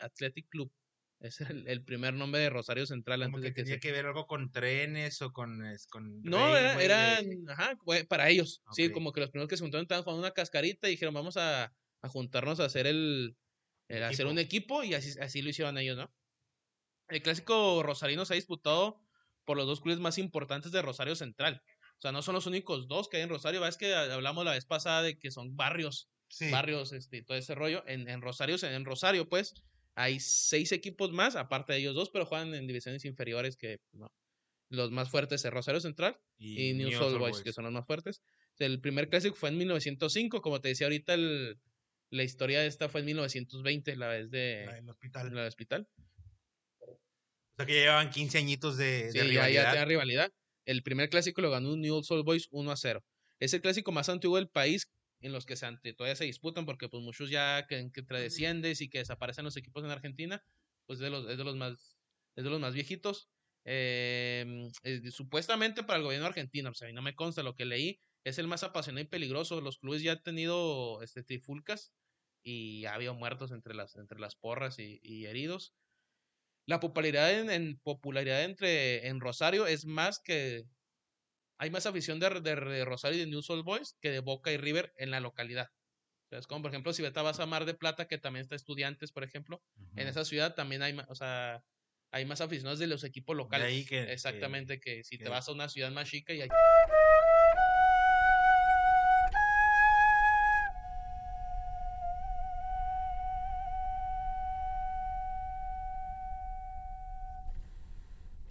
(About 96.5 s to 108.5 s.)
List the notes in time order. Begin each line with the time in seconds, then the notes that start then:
96.50 E5
96.89 D#5
97.19 E5
97.54 F#5
99.33 G#5
100.68 F#5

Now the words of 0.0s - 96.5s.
Athletic Club. Es el, el primer nombre de Rosario Central Como antes que de que tenía se que ver algo con trenes o con. con no, era, eran, de- ajá, para ellos. Sí, como que los primeros que se juntaron estaban jugando una cascarita y dijeron, vamos a, a juntarnos a hacer el, el hacer un equipo y así, así lo hicieron ellos, ¿no? El clásico rosarino se ha disputado por los dos clubes más importantes de Rosario Central. O sea, no son los únicos dos que hay en Rosario. Es que hablamos la vez pasada de que son barrios, Sí. barrios, este, todo ese rollo. En, en Rosario, en Rosario, pues, hay seis equipos más, aparte de ellos dos, pero juegan en divisiones inferiores que, no. Los más fuertes es Rosario Central y, New News Old Old Boys, que son los más fuertes. El primer clásico fue en 1905, como te decía ahorita, el- la historia de esta fue en 1920, la vez de La del hospital. la del hospital. sea que ya llevaban 15 añitos de, de Sí, ya, ya rivalidad. tenía rivalidad. El primer clásico lo ganó Newell's Old Boys 1 a 0. Es el clásico más antiguo del país en los que se ante- todavía se disputan porque pues muchos ya que, que entre desciendes y que desaparecen los equipos en Argentina, pues de los, es de los más es de los más viejitos. Eh, eh, supuestamente para el gobierno argentino, pues a mí no me consta lo que leí, es el más apasionado y peligroso. Los clubes ya han tenido este, trifulcas y ha habido muertos entre las, entre las porras y, y heridos. La popularidad en, en popularidad entre en Rosario es más que hay más afición de, de- de Rosario y de News Old Boys que de Boca y River en la localidad. O sea, es como por ejemplo si vas a Mar de Plata que también está estudiantes, por ejemplo, Ujú. en esa ciudad también hay, o sea, hay más aficionados de los equipos locales. ahí que- Exactamente, que, si que- te vas a una ciudad más chica y ahí